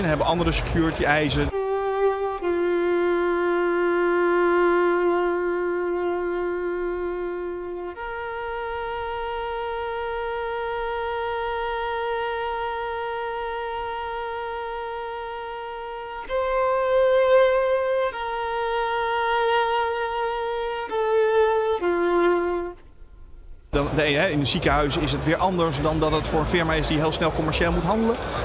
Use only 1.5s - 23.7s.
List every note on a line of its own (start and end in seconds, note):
1.50 2.41 G4
2.41 7.94 F4
7.94 16.25 A#4
16.28 18.12 C5
18.12 20.88 A#4
20.89 21.80 A4
21.80 22.72 F4